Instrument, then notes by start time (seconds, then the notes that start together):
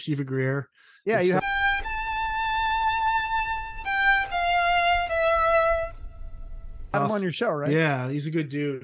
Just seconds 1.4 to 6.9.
violin
1.40 G5
1.83 A5
3.84 G5
4.31 F5
5.09 E5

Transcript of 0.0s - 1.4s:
Steven Greer. Yeah, you stuff.